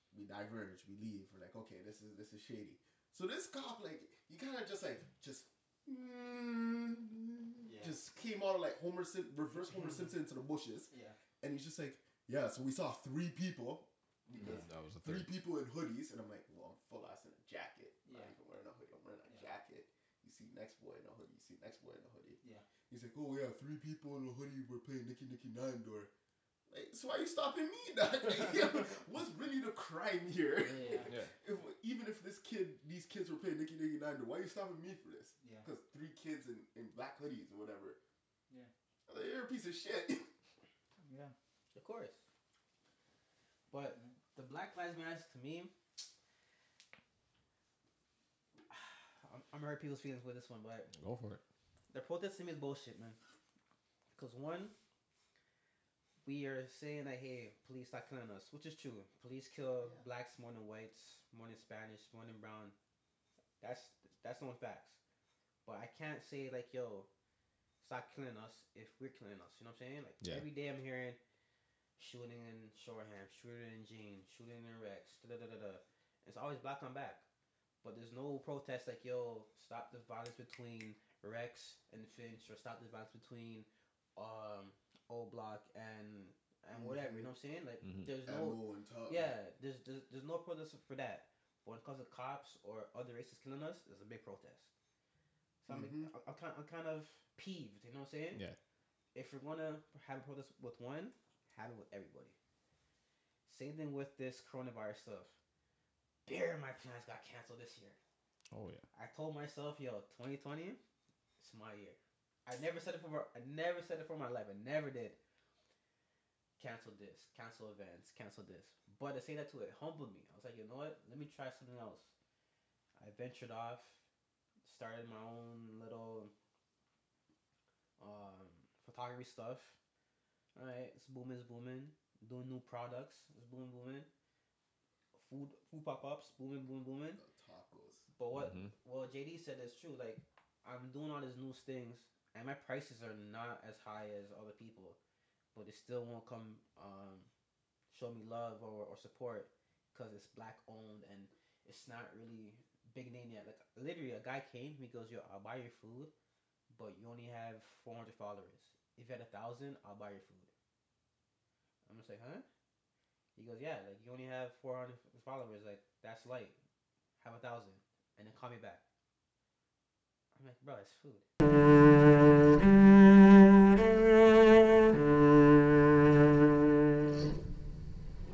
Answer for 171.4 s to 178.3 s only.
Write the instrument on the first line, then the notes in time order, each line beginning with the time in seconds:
cello
171.40 D3
172.61 G3
173.77 A3
174.93 D3